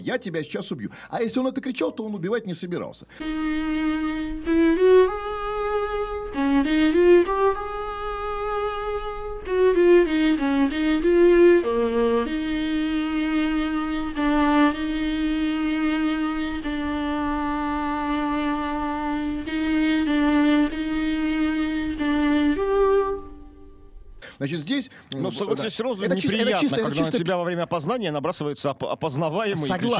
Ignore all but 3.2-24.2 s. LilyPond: \new Staff \with { instrumentName = "viola" } { \time 4/4 \tempo 4 = 96 dis'2 e'8 fis'8 gis'4~ | gis'4 cis'8 dis'8 f'8 g'8 gis'4~ | gis'2 fis'8 f'8 dis'8 cis'8 | dis'8 f'4 ais4 dis'4.~ |
dis'4. d'4 dis'4.~ | dis'4. d'2~ d'8~ | d'2 dis'4 d'4 | dis'2 d'4 g'4 | }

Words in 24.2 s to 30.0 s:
Значит, здесь... Ну, м, согласись, да. Это чисто- это чисто- это когда чисто на тебя во время опознания набрасывается оп- опознаваемый и Согласен.